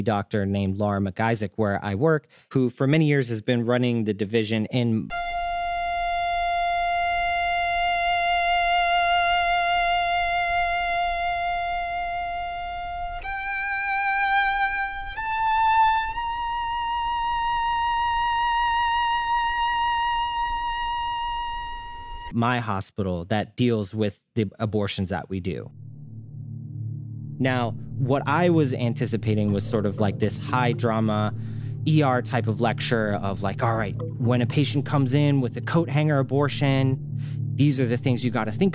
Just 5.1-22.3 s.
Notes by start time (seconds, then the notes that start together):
5.10 F5
13.22 G5
15.16 A5
16.14 A#5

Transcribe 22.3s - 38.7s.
my hospital that deals with the abortions that we do. Now, what I was anticipating was sort of like this high drama ER type of lecture of like, all right, when a patient comes in with a coat hanger abortion, these are the things you got to think